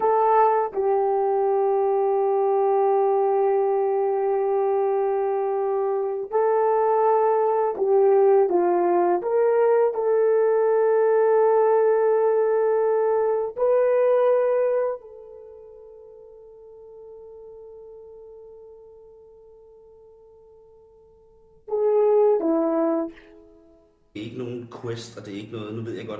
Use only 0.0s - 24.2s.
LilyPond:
\new Staff \with { instrumentName = "horn" } { \time 4/4 \tempo 4 = 83 a'4 g'2.~ | g'1~ | g'8. a'2 g'4 f'16~ | f'8. ais'4 a'2~ a'16~ |
a'2~ a'8. b'4~ b'16~ | b'8. a'2.~ a'16~ | a'1~ | a'2 gis'4 e'4 | }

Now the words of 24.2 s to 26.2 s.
er ikke nogen quest, og det er ikke noget, nu ved jeg godt,